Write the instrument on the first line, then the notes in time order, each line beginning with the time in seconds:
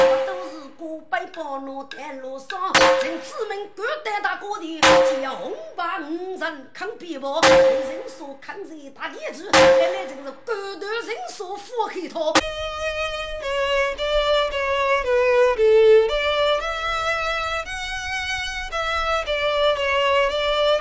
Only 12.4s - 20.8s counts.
violin
12.40 D#5
13.42 C#5
13.98 D5
14.51 C#5
15.03 B4
15.57 A4
16.08 D5
16.60 E5
17.65 F#5
18.71 E5
19.26 D5
19.76 C#5
20.29 D5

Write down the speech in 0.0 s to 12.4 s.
都是过百包罗带路上，人子们各带大哥的，叫红白五人扛鞭炮，人说扛着大电子，原来真是各头人说富黑他。